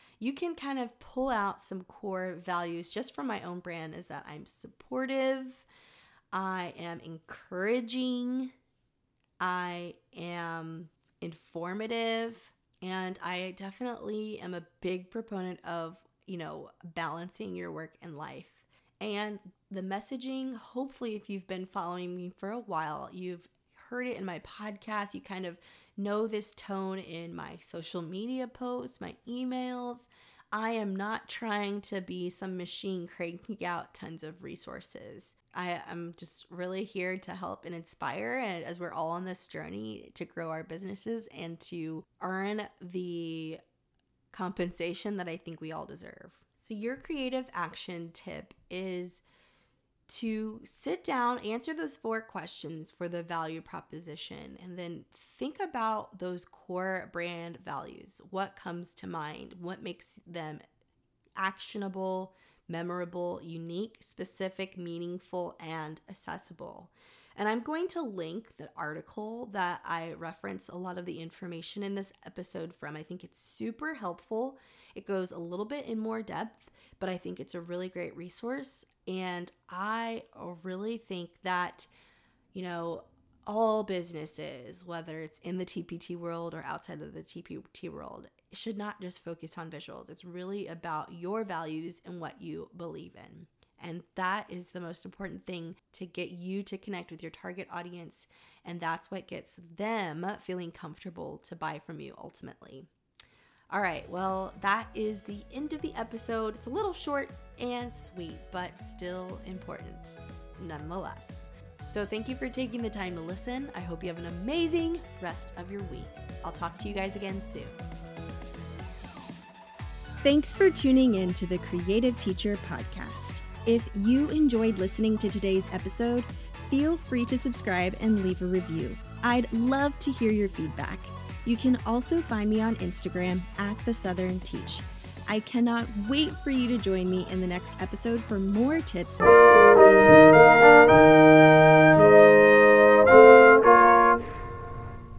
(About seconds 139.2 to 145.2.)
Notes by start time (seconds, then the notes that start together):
139.20 A#3 F4 A#4 D5
139.53 G#3
139.76 G3 D#4 D#5
140.07 D#3
140.32 A#3 F5
140.62 D4
140.87 D#3 D#4 G5
141.96 G#3 C5 D#5
143.05 C4 F5
143.11 A3
143.62 A#3 F4 A#4 C#5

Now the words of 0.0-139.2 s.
you can kind of pull out some core values just from my own brand is that I'm supportive, I am encouraging, I am informative, and I definitely am a big proponent of, you know, balancing your work and life. And the messaging, hopefully, if you've been following me for a while, you've heard it in my podcast. You kind of know this tone in my social media posts, my emails. I am not trying to be some machine cranking out tons of resources. I am just really here to help and inspire and as we're all on this journey to grow our businesses and to earn the compensation that I think we all deserve. So your creative action tip is to sit down, answer those four questions for the value proposition, and then think about those core brand values. What comes to mind? What makes them actionable, memorable, unique, specific, meaningful, and accessible? And I'm going to link the article that I reference a lot of the information in this episode from. I think it's super helpful. It goes a little bit in more depth, but I think it's a really great resource. And I really think that, you know, all businesses, whether it's in the TPT world or outside of the TPT world, should not just focus on visuals. It's really about your values and what you believe in. And that is the most important thing to get you to connect with your target audience. And that's what gets them feeling comfortable to buy from you ultimately. All right, well, that is the end of the episode. It's a little short and sweet, but still important nonetheless. So, thank you for taking the time to listen. I hope you have an amazing rest of your week. I'll talk to you guys again soon. Thanks for tuning in to the Creative Teacher Podcast. If you enjoyed listening to today's episode, feel free to subscribe and leave a review. I'd love to hear your feedback. You can also find me on Instagram at The Southern Teach. I cannot wait for you to join me in the next episode for more tips